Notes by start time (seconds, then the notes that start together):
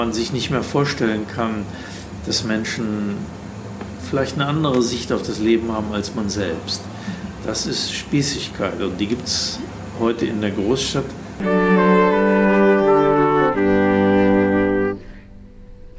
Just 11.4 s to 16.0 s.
11.40 F#3 D4 A4 D5
11.77 C5
12.10 G3 B4
12.48 G4
12.81 D3 A4
13.16 F#4
13.38 C4
13.53 G2 B3 D4 G4